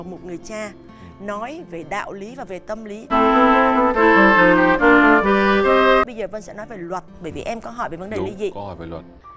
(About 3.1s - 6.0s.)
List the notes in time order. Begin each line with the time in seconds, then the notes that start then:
3.10 A3 C4 E4 A4
3.32 B3
3.52 C4
3.74 B3
3.94 A3 E4 A4 C5
4.14 G3
4.34 F3 D#4
4.56 G4
4.78 A#3 D4 F4 D5
5.00 A3
5.21 G3 G4 B4
5.63 C4 C5 D#5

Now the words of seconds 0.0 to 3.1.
một người cha. Nói về đạo lý và về tâm lý.